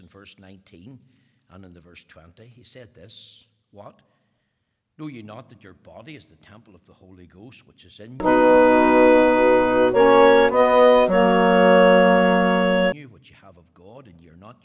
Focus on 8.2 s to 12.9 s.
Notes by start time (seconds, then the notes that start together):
8.20 B2 D#4 F#4 B4
9.93 A#3 C#4 C#5
10.50 B3 D#5
11.07 F#3 A#3 C#5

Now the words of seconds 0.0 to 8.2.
and verse 19 and in the verse 20? He said this What? Know ye not that your body is the temple of the Holy Ghost, which is in